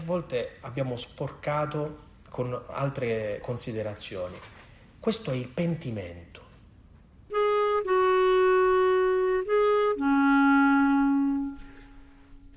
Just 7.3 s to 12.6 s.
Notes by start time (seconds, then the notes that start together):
7.30 G#4
7.84 F#4
9.45 G#4
9.96 C#4